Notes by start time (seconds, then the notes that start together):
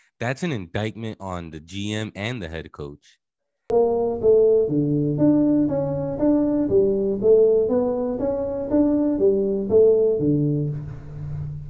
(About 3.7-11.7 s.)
3.70 A#3
4.21 A3
4.68 D3
5.17 D4
5.68 C#4
6.18 D4
6.69 G3
7.21 A3
7.68 B3
8.19 C#4
8.70 D4
9.18 G3
9.69 A3
10.19 D3